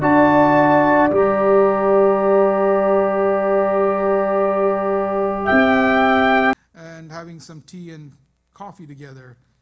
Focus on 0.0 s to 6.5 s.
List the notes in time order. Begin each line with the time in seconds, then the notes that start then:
0.00 D4 F#4 D5 A5
1.10 G3 G4 A#5
5.45 E5 G5
5.51 C4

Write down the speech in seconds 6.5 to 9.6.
and having some tea and coffee together,